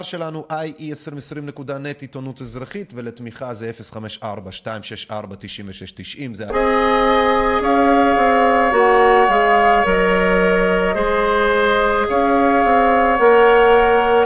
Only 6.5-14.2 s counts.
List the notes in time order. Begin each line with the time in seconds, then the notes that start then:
6.50 C4 G#4 D#5 G#5
7.60 C#4 C#5 F5
8.16 C4
8.71 A#3 F#4 F#5
9.28 G#3 G#4 F5
9.84 F#3 A#4 D#5
10.94 G#3 G#4 C5
12.08 C#4 C#5 F5
12.64 C4
13.16 A#3 A#4 F#5